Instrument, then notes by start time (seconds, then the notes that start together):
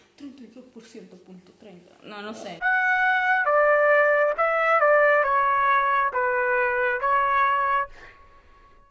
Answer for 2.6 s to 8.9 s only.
trumpet
2.60 F#5
3.45 D5
4.37 E5
4.80 D5
5.23 C#5
6.13 B4
7.00 C#5